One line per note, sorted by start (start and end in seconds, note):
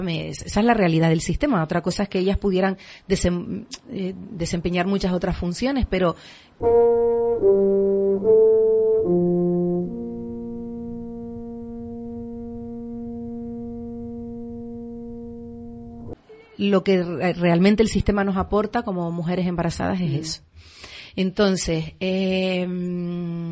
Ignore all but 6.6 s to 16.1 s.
6.62 7.40 A#3
7.40 8.21 G3
8.23 9.04 A3
9.04 9.84 F3
9.84 16.12 A#3